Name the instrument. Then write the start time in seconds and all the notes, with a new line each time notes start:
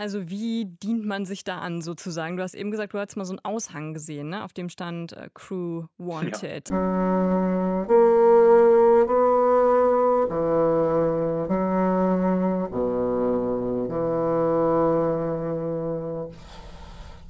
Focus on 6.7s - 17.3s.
bassoon
6.70 F#3
7.87 A#3
9.06 B3
10.29 E3
11.47 F#3
12.71 B2
13.88 E3